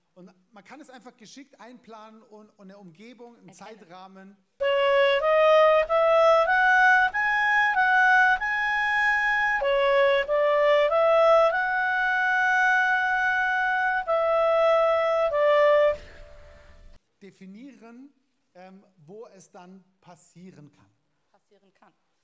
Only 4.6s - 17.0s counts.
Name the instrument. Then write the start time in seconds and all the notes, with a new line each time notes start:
clarinet
4.60 C#5
5.20 D#5
5.88 E5
6.46 F#5
7.12 G#5
7.75 F#5
8.39 G#5
9.61 C#5
10.27 D5
10.89 E5
11.51 F#5
14.06 E5
15.30 D5